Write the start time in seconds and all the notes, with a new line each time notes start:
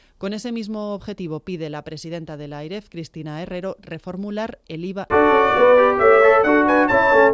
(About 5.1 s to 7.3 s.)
5.10 D4 F#4 A4 D5
5.30 C#4
5.56 B3 B4
5.77 G4
5.98 A3 C#5 E5
6.23 A4
6.42 D4 F#4 A4 F#5
6.66 B4 G#5
6.87 C#4 E4 C#5 A5
7.11 A3 C#4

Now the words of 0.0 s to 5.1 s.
Con ese mismo objetivo pide la presidenta de la IREF, Cristina Herrero, reformular el IVA